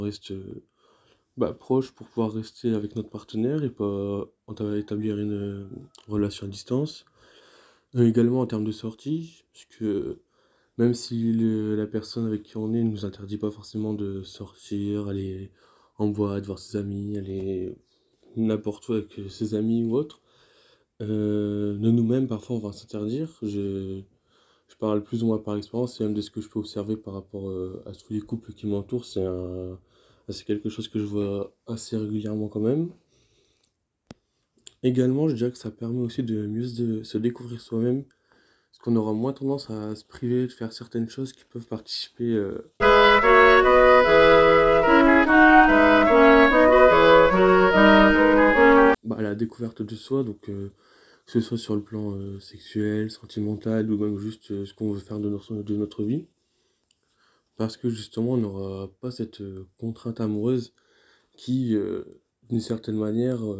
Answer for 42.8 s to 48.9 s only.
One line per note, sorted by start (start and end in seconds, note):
42.80 43.21 G#3
42.80 43.20 G#4
42.80 43.21 B4
42.80 43.61 E5
43.21 43.62 A#3
43.21 44.03 F#4
43.21 43.63 C#5
43.62 44.04 B3
43.62 44.82 B4
43.62 44.03 D#5
44.03 44.85 E3
44.03 44.84 G#4
44.03 45.26 E5
44.82 45.24 C#4
44.82 45.26 E4
44.82 45.02 A#4
45.06 45.26 G#4
45.24 45.65 D#4
45.24 46.10 D#4
45.24 45.67 F#4
45.24 45.67 F#5
45.67 46.07 G#3
45.67 46.05 B4
45.67 46.49 E5
46.05 46.49 A#3
46.05 46.50 C#4
46.05 46.67 C#5
46.49 46.90 B3
46.49 46.67 D#4
46.49 46.91 D#5
46.67 46.87 F#4
46.67 47.32 B4
46.87 47.30 E3
46.87 47.28 G#4
46.87 47.71 C#5
47.30 47.71 F#3
47.30 47.72 F#4
47.30 48.36 A#4
47.71 48.12 G3
47.71 48.54 D#4
47.71 48.12 D#5
48.12 48.54 G#3
48.12 48.53 B4
48.36 48.75 G#4
48.53 48.95 A#3
48.53 48.95 C#4
48.53 48.94 C#5
48.75 48.95 G4